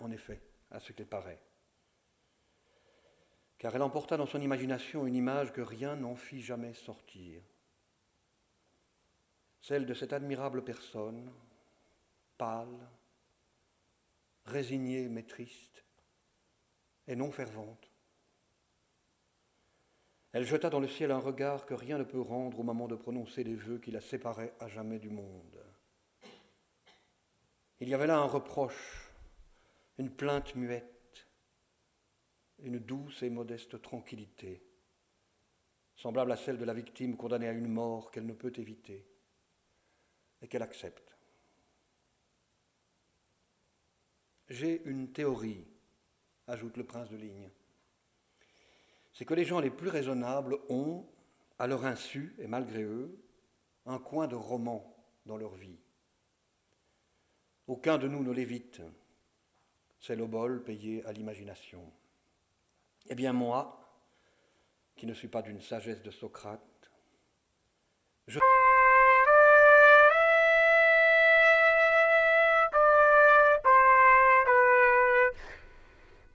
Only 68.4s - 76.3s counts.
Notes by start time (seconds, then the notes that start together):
68.40 C5
69.25 D5
70.10 E5
72.72 D5
73.64 C5
74.46 B4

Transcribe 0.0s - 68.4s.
en effet, à ce qu'il paraît car elle emporta dans son imagination une image que rien n'en fit jamais sortir. Celle de cette admirable personne, pâle, résignée mais triste, et non fervente. Elle jeta dans le ciel un regard que rien ne peut rendre au moment de prononcer les vœux qui la séparaient à jamais du monde. Il y avait là un reproche, une plainte muette, une douce et modeste tranquillité, semblable à celle de la victime condamnée à une mort qu'elle ne peut éviter et qu'elle accepte. J'ai une théorie, ajoute le prince de Ligne. C'est que les gens les plus raisonnables ont, à leur insu et malgré eux, un coin de roman dans leur vie. Aucun de nous ne l'évite. C'est l'obol payé à l'imagination. Eh bien moi, qui ne suis pas d'une sagesse de Socrate, je